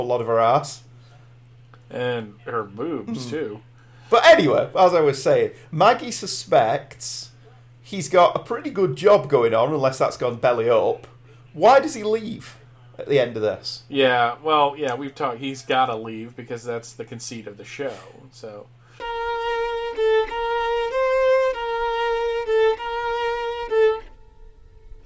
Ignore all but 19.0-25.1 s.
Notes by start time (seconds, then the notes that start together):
19.00 A#4
19.96 A4
20.29 A#4
20.91 C5
21.53 A#4
22.45 A4
22.77 A#4
23.68 A4